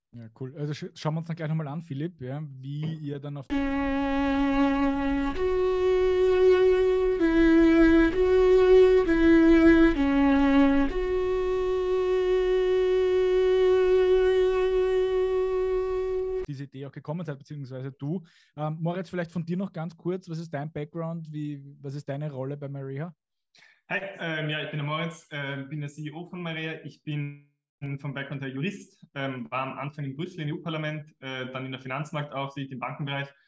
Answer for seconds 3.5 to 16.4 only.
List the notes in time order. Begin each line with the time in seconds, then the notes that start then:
3.50 C#4
5.35 F#4
7.19 E4
8.13 F#4
9.05 E4
9.95 C#4
10.90 F#4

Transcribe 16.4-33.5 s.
diese Idee auch gekommen seid, beziehungsweise du. Ähm, Moritz, vielleicht von dir noch ganz kurz, was ist dein Background, wie, was ist deine Rolle bei Maria? Hi, ähm, ja, ich bin der Moritz, äh, bin der CEO von Maria. Ich bin vom Background her Jurist, ähm, war am Anfang in Brüssel im EU-Parlament, äh, dann in der Finanzmarktaufsicht im Bankenbereich